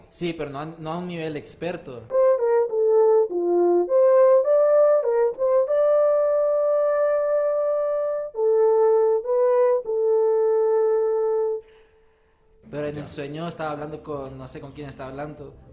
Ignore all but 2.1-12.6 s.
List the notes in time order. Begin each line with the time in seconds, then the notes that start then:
2.10 C5
2.38 A#4
2.69 A4
3.29 F4
3.87 C5
4.44 D5
5.03 A#4
5.37 C5
5.67 D5
8.34 A4
9.23 B4
9.85 A4